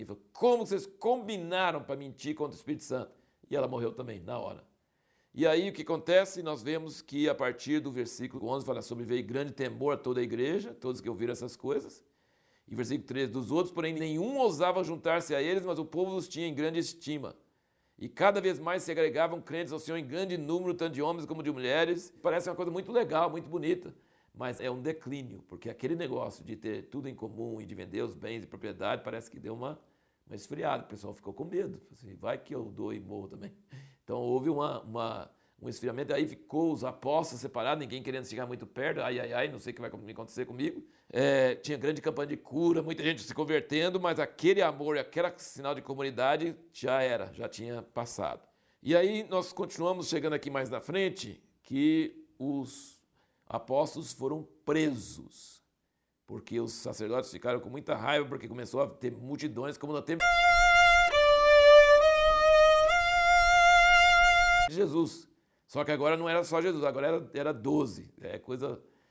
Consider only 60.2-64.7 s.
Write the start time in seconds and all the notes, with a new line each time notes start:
60.20 F5
61.11 D5
62.01 D#5
62.89 F5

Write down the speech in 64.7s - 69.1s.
de Jesus. Só que agora não era só Jesus, agora era, era 12. É coisa.